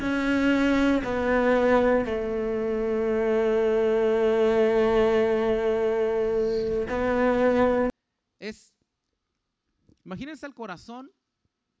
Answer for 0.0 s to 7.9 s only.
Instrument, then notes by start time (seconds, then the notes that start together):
cello
0.00 C#4
1.04 B3
2.05 A3
6.88 B3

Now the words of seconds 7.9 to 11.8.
es, imagínense el corazón